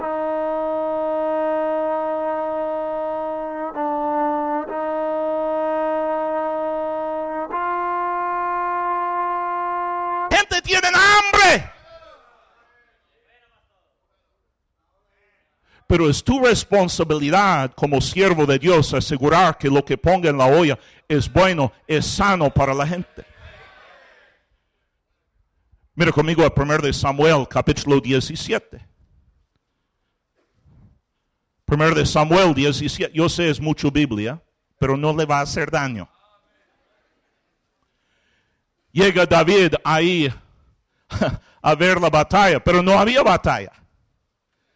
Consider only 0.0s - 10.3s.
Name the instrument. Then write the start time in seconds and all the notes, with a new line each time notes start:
trombone
0.00 D#4
3.74 D4
4.68 D#4
7.51 F4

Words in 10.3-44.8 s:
gente tiene hambre. Pero es tu responsabilidad como siervo de Dios asegurar que lo que ponga en la olla es bueno, es sano para la gente. Mira conmigo el primer de Samuel, capítulo 17. Primer de Samuel 17. Yo sé es mucho Biblia, pero no le va a hacer daño. Llega David ahí a ver la batalla, pero no había batalla.